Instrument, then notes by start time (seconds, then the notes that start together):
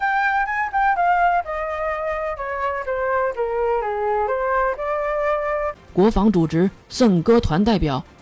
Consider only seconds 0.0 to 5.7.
flute
0.00 G5
0.46 G#5
0.72 G5
0.95 F5
1.44 D#5
2.37 C#5
2.85 C5
3.35 A#4
3.81 G#4
4.27 C5
4.77 D5